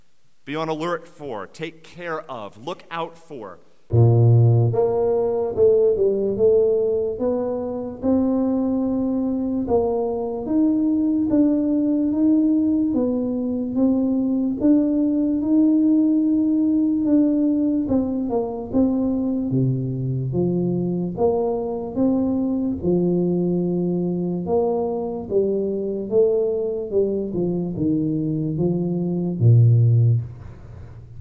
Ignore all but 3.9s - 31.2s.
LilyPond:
\new Staff \with { instrumentName = "tuba" } { \time 4/4 \tempo 4 = 73 ais,4 ais4 a8 g8 a4 | b4 c'2 ais4 | dis'4 d'4 dis'4 b4 | c'4 d'4 dis'2 |
d'4 c'8 ais8 c'4 c4 | f4 ais4 c'4 f4~ | f4 ais4 g4 a4 | g8 f8 dis4 f4 ais,4 | }